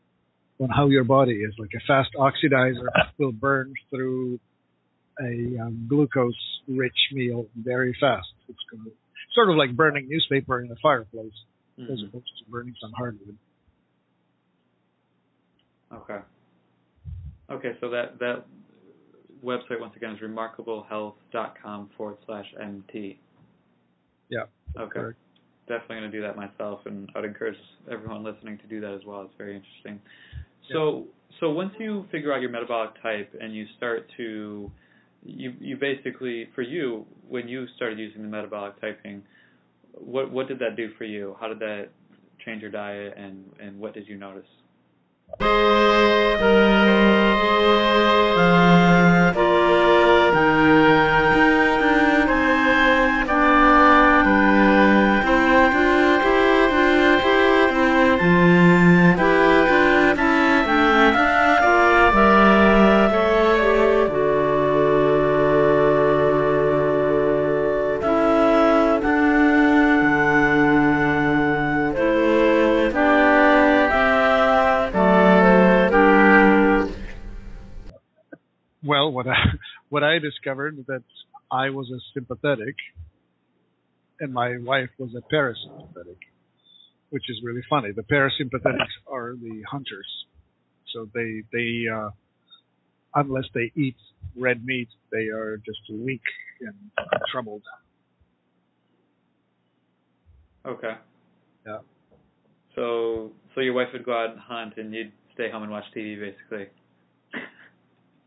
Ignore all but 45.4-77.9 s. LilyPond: <<
  \new Staff \with { instrumentName = "clarinet" } { \time 4/4 \tempo 4 = 61 dis''2. f''4 | d''4 g''2 gis''4 | g''1~ | g''4 a''4 g''4 a''8 g''8 |
f''4 e''4. d''4.~ | d''2. e''4 | fis''2. c''4 | d''4 e''4 d''8 c''8 ais'4 | }
  \new Staff \with { instrumentName = "oboe" } { \time 4/4 c''4 ais'8 c''2~ c''8 | ais'2. c''4 | d''4 b'4 c''2~ | c''2 b'4 e''4~ |
e''8 d''4. cis''4 a'4~ | a'1~ | a'1 | g'2 a'4 g'4 | }
  \new Staff \with { instrumentName = "clarinet" } { \time 4/4 gis'4 ais'4 gis'2 | f'4 dis'2. | d'2 e'8 f'8 g'8 f'8 | g'8 e'8 f'4 g'8 f'8 e'8 d'16 cis'16 |
d'8 f'8 ais'4 a'8 g'8 fis'4~ | fis'2. e'4 | d'2. e'4 | d'4 c'4 a4 d'4 | }
  \new Staff \with { instrumentName = "cello" } { \time 4/4 gis4 g4 gis4 f4 | ais4 dis4 dis'8 d'8 c'4 | b4 g4 c'8 d'8 e'8 d'8 | e'8 c'8 f4 e'8 d'8 cis'8 a8 |
d'8 ais8 g4 a4 d4~ | d2. cis'4 | d'4 d2 a4 | b4 c'4 fis4 g4 | }
>>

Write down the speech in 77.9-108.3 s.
Well, what I what I discovered that I was a sympathetic, and my wife was a parasympathetic, which is really funny. The parasympathetics are the hunters, so they they uh, unless they eat red meat, they are just weak and troubled. Okay. Yeah. So so your wife would go out and hunt, and you'd stay home and watch TV, basically.